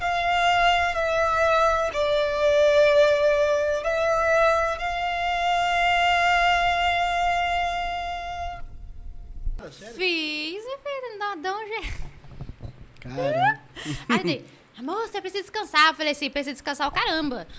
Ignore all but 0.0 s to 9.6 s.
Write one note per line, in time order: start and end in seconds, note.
0.00 0.94 F5
0.94 1.90 E5
1.93 3.83 D5
3.83 4.78 E5
4.78 8.59 F5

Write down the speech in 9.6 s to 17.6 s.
da série? Fiz, e fiz, dá, um jeito. Caramba. Aí amor, você precisa descansar. Eu falei assim, precisa descansar o caramba.